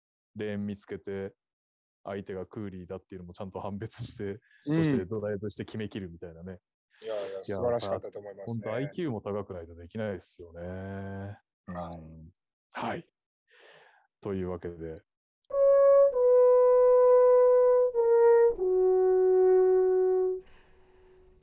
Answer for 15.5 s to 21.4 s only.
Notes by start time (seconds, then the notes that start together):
15.50 C#5
16.12 B4
17.94 A#4
18.58 F#4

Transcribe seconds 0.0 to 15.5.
レーン見つけて、相手がクーリーだっていうのもちゃんと判別して、そしてドライブして決めきるみたいなね。いやいや、素晴らしかったと思います本当ね。IQ も高くないとできないですよね。うんはい。というわけで、